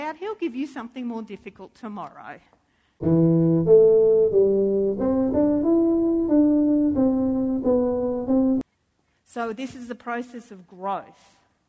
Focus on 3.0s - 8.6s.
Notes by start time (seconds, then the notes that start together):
3.01 E3
3.65 A3
4.31 G3
4.99 C4
5.33 D4
5.63 E4
6.28 D4
6.95 C4
7.63 B3
8.27 C4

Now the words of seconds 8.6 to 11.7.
So, this is the process of growth.